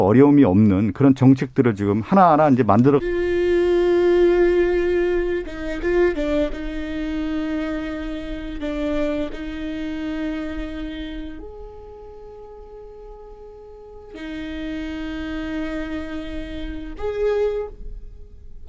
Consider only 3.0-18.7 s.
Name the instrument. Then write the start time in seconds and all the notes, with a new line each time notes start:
viola
3.00 F4
5.46 D#4
5.82 F4
6.15 D4
6.52 D#4
8.60 D4
9.32 D#4
11.39 G#4
14.14 D#4
16.97 G#4